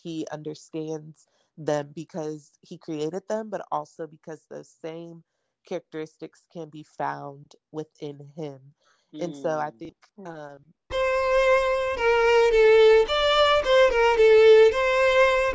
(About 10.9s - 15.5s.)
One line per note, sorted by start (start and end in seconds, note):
10.91 11.96 C5
11.96 12.51 A#4
12.51 13.05 A4
13.07 13.62 D5
13.64 13.90 C5
13.90 14.17 A#4
14.17 14.71 A4
14.71 15.53 C5